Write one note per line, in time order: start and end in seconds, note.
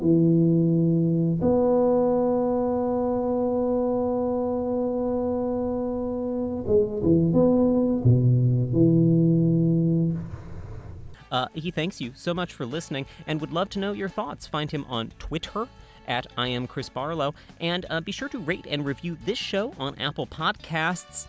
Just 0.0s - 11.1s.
0.00 1.40 E3
1.41 6.64 B3
6.67 7.02 G#3
7.02 7.33 E3
7.33 8.02 B3
8.03 8.72 B2
8.72 10.12 E3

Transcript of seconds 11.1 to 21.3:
Uh, he thanks you so much for listening and would love to know your thoughts. Find him on Twitter at I am Chris Barlow. And uh, be sure to rate and review this show on Apple Podcasts.